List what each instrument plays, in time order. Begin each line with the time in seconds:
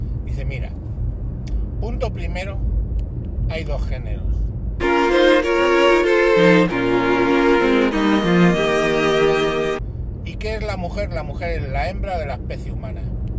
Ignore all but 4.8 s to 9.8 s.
4.80 cello A#3, viola C#4, violin F4 A#4
5.11 viola D#4, violin C5
5.42 viola F4, violin A#4 C#5
5.58 cello C4
5.73 cello C#4
5.90 cello D#4
6.03 cello F4, violin A4 C5
6.36 cello F3, viola D#4
6.69 cello A#2, viola C#4, violin F4 A#4
7.30 cello A#3
7.59 cello G#3, viola C4
7.91 cello G3, viola A#3, violin D#4 D#5
8.23 cello F3, violin F4
8.54 cello D#3, violin G4